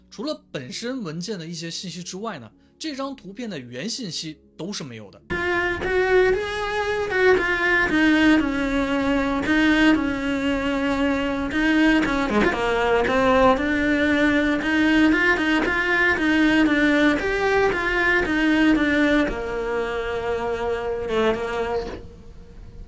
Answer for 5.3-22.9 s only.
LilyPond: \new Staff \with { instrumentName = "cello" } { \time 4/4 \tempo 4 = 116 f'4 fis'4 gis'4. fis'8 | f'4 dis'4 cis'2 | dis'4 cis'2. | dis'4 cis'8 gis16 f'16 ais4 c'4 |
d'2 dis'4 f'8 dis'8 | f'4 dis'4 d'4 g'4 | f'4 dis'4 d'4 ais4~ | ais2~ ais8 a8 ais4 | }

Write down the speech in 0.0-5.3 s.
除了本身文件的一些信息之外呢，这张图片的原信息都是没有的。